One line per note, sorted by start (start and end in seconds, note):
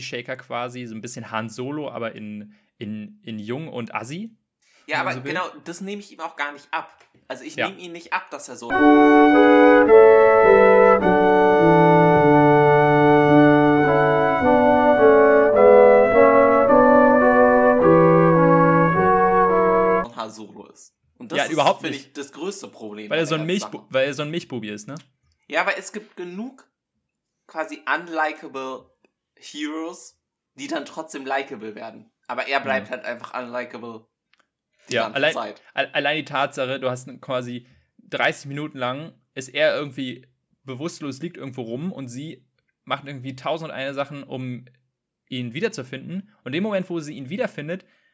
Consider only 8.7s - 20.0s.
8.70 9.30 F#4
8.70 9.83 F#5
8.77 9.86 D4
8.77 9.32 A4
9.32 9.87 G#4
9.32 9.88 B4
9.86 10.42 A3
9.86 10.99 A4
9.86 10.44 C#5
9.86 11.00 E5
10.43 10.99 G3
10.43 11.01 B4
10.99 11.57 F#3
10.99 13.82 D4
10.99 14.42 A4
10.99 15.54 F#5
11.57 12.14 E3
12.16 13.27 D3
13.27 13.83 D4
13.83 14.40 C#4
13.83 14.43 E4
14.40 14.97 B3
14.40 14.95 D4
14.40 16.12 D5
14.95 15.53 A3
14.95 15.52 C#4
15.53 16.10 G#3
15.53 16.10 B3
15.53 16.68 E5
16.11 16.68 A#3
16.11 16.66 C#4
16.11 17.22 C#5
16.66 17.81 B3
16.66 17.20 D4
16.66 17.81 D5
17.20 17.76 F#4
17.20 18.92 B4
17.81 18.94 E3
17.81 18.35 G4
17.81 20.04 C#5
18.35 18.91 C#4
18.92 20.04 F#3
18.92 19.48 F#4
18.92 20.04 A#4
19.48 20.04 E4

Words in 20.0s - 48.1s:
ein Han Solo ist. Und das ja, ist, überhaupt nicht. Ich, das größte Problem. Weil er, so ein Milchbu weil er so ein Milchbubi ist, ne? Ja, aber es gibt genug quasi unlikable Heroes, die dann trotzdem likable werden. Aber er bleibt mhm. halt einfach unlikable die ja, ganze allein, Zeit. Allein die Tatsache, du hast quasi 30 Minuten lang ist er irgendwie bewusstlos, liegt irgendwo rum und sie macht irgendwie tausend und eine Sachen, um ihn wiederzufinden. Und in dem Moment, wo sie ihn wiederfindet,